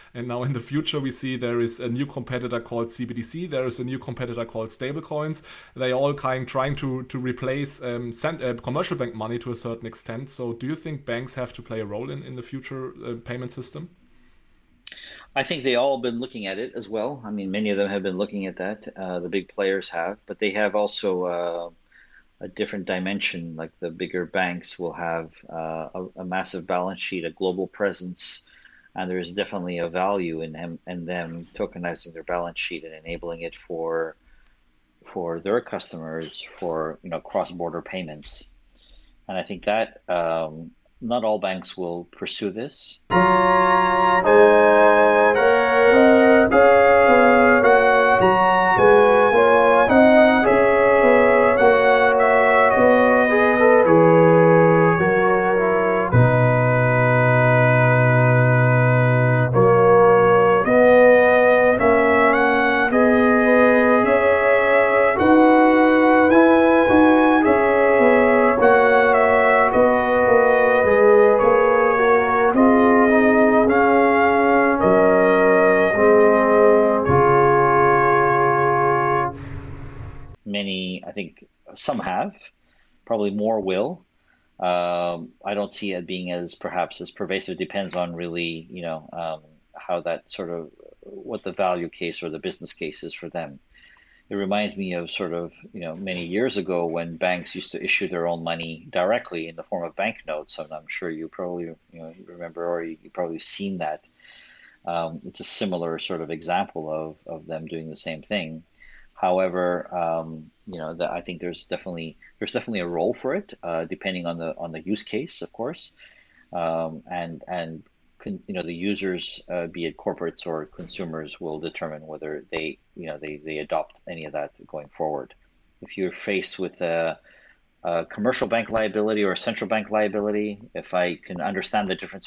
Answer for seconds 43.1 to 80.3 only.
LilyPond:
<<
  \new Staff \with { instrumentName = "trumpet" } { \time 4/4 \tempo 4 = 53 ais''4 gis''4 fis''4 f''4 | fis''8 ais''8 gis''4 fis''8 e''4 fis''8 | e''8 dis''4 cis''2 b'8~ | b'2~ b'8 cis''4 dis''8~ |
dis''8 e''8 fis''8 dis''4 e''4 fis''8~ | fis''8 gis''4 e''4 fis''8 e''8 dis''8~ | dis''4 cis''4 dis''4 f''4 | dis''2 cis''2 | }
  \new Staff \with { instrumentName = "horn" } { \time 4/4 cis''4 c''4 cis''8 dis''8 cis''4~ | cis''4 b'8 cis''8 dis''8 cis''4.~ | cis''4 b'4. ais'4 fis'8~ | fis'1~ |
fis'2 b'8 cis''4 b'8~ | b'4. cis''2 b'8~ | b'4. ais'8 gis'2 | ais'4 gis'2. | }
  \new Staff \with { instrumentName = "trombone" } { \time 4/4 f'4 dis'4 ais'4 gis'4 | fis'4. f'8 dis'8 gis'4 fis'8~ | fis'4 gis'16 a'16 gis'4 fis'8 e'8 dis'8~ | dis'2~ dis'8 ais4 b8~ |
b8 cis'4 gis'2 fis'8~ | fis'8 e'8 fis'8 gis'4 fis'4.~ | fis'8 gis'4 fis'8 f'8 dis'8 cis'4~ | cis'4 c'4 f'2 | }
  \new Staff \with { instrumentName = "tuba" } { \time 4/4 fis4 gis4 ais8 c'8 cis'8 b8 | ais8 fis8 gis8 ais8 c'8 cis'8 b8 ais8~ | ais8 b4 e4 fis4 b,8~ | b,2~ b,8 fis4 b8~ |
b8 ais4 b4 cis'4 dis'8~ | dis'8 e'8 dis'8 cis'8 b8 ais4 b8 | ais8 gis8 ais4 c'4 cis'4 | fis4 gis4 cis2 | }
>>